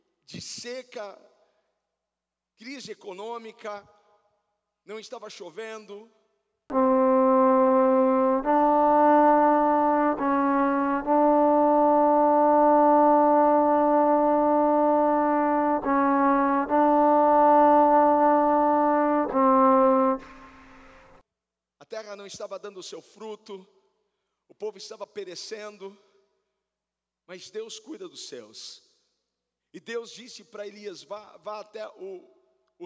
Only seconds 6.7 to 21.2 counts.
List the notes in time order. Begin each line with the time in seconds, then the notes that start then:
6.70 C4
8.43 D4
10.18 C#4
11.04 D4
15.84 C#4
16.68 D4
19.32 C4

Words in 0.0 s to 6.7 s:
de seca, crise econômica, não estava chovendo,